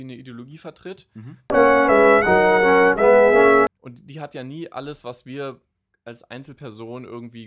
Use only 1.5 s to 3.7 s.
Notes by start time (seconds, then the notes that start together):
1.50 A#3 C#4 C#5 F#5
1.85 G#3 B4 E5
2.22 F#3 D#4 A#4 F#5
2.61 C#4
2.96 G#3 B3 G#4 E5
3.32 A#3 C#4